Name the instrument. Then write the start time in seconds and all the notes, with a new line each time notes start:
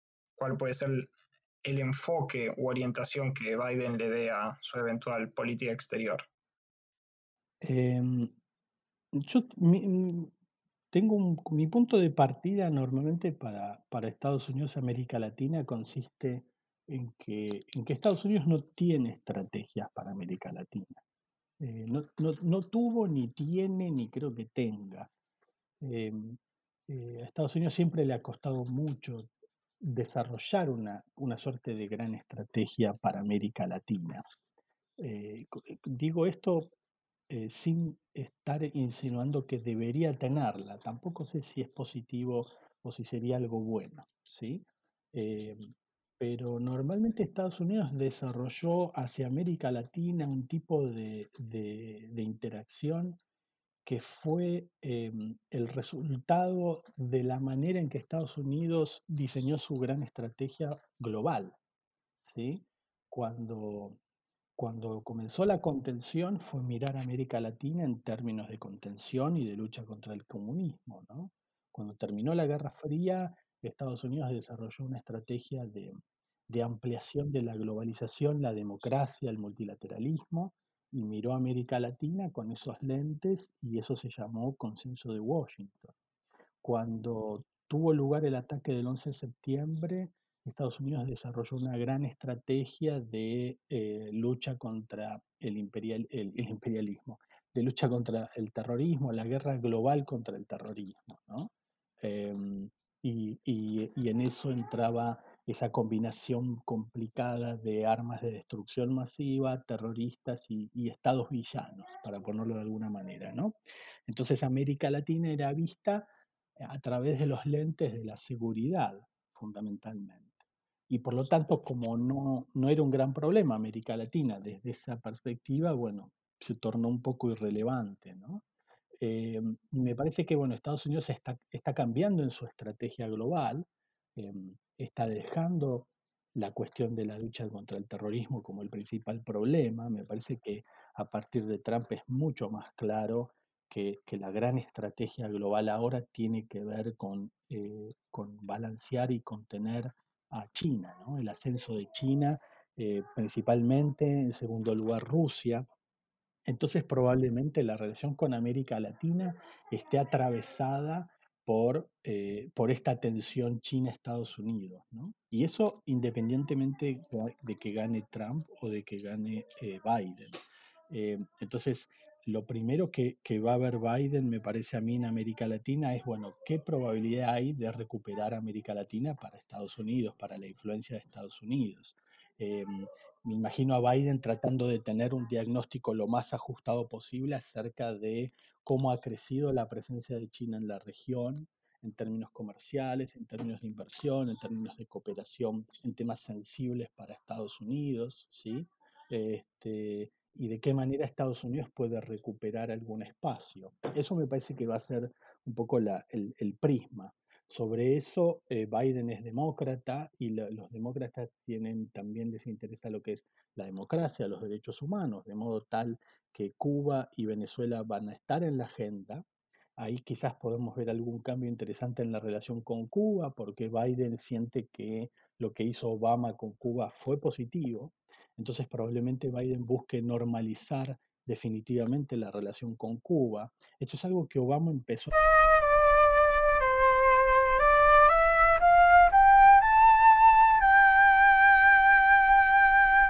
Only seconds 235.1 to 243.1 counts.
flute
235.11 D#5
235.60 D5
236.60 C5
237.59 D5
238.08 E5
238.60 F5
239.11 G5
239.60 A5
240.60 G5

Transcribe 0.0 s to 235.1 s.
cuál puede ser el enfoque u orientación que Biden le dé a su eventual política exterior? Em, yo tengo mi punto de partida normalmente para, para Estados Unidos y América Latina consiste en que, en que Estados Unidos no tiene estrategias para América Latina. Eh, no, tuvo, ni tiene, ni creo que tenga. Em, eh, a Estados Unidos siempre le ha costado mucho desarrollar una, una suerte de gran estrategia para América Latina. Eh, digo esto sin estar insinuando que debería tenerla. Tampoco sé si es positivo o si sería algo bueno. ¿sí? Pero normalmente Estados Unidos desarrolló hacia América Latina un tipo de, interacción que fue em, el resultado de la manera en que Estados Unidos diseñó su gran estrategia global. ¿sí? Cuando, cuando comenzó la contención fue mirar a América Latina en términos de contención y de lucha contra el comunismo. ¿no? Cuando terminó la Guerra Fría, Estados Unidos desarrolló una estrategia de, ampliación de la globalización, la democracia, el multilateralismo, y miró a América Latina con esos lentes y eso se llamó Consenso de Washington. Cuando tuvo lugar el ataque del 11 de septiembre, Estados Unidos desarrolló una gran estrategia de eh, lucha contra el, imperial, el, imperialismo, de lucha contra el terrorismo, la guerra global contra el terrorismo. ¿no? Em, y, en eso entraba esa combinación complicada de armas de destrucción masiva, terroristas y, estados villanos, para ponerlo de alguna manera, ¿no? Entonces América Latina era vista a través de los lentes de la seguridad, fundamentalmente. Y por lo tanto, como no, no era un gran problema América Latina desde esa perspectiva, bueno, se tornó un poco irrelevante, ¿no? Eh, me parece que bueno, Estados Unidos está, está cambiando en su estrategia global. em, está dejando la cuestión de la lucha contra el terrorismo como el principal problema. Me parece que a partir de Trump es mucho más claro que, la gran estrategia global ahora tiene que ver con, eh, con balancear y contener a China, el ascenso de China eh, principalmente, en segundo lugar Rusia. Entonces probablemente la relación con América Latina esté atravesada por, eh, por esta tensión China-Estados Unidos. ¿no? Y eso independientemente de que gane Trump o de que gane eh, Biden. entonces, lo primero que, que, va a ver Biden, me parece a mí, en América Latina es, bueno, ¿qué probabilidad hay de recuperar América Latina para Estados Unidos, para la influencia de Estados Unidos? Eh, me imagino a Biden tratando de tener un diagnóstico lo más ajustado posible acerca de cómo ha crecido la presencia de China en la región, en términos comerciales, en términos de inversión, en términos de cooperación en temas sensibles para Estados Unidos, ¿sí? Este, y de qué manera Estados Unidos puede recuperar algún espacio. Eso me parece que va a ser un poco la, el, el prisma. Sobre eso, eh, Biden es demócrata y los demócratas tienen también les interesa lo que es la democracia, los derechos humanos, de modo tal que Cuba y Venezuela van a estar en la agenda. Ahí quizás podemos ver algún cambio interesante en la relación con Cuba, porque Biden siente que lo que hizo Obama con Cuba fue positivo. Entonces probablemente Biden busque normalizar definitivamente la relación con Cuba. Esto es algo que Obama empezó